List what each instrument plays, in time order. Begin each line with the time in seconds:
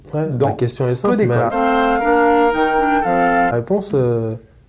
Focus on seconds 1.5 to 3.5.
1.50 bassoon A3, clarinet C4, oboe C5, flute F5
1.99 bassoon A#3, clarinet D4, oboe A#4
2.50 bassoon D#3, clarinet D#4, flute G5
2.77 clarinet D4
3.00 bassoon F3, clarinet C4, oboe A4, flute F5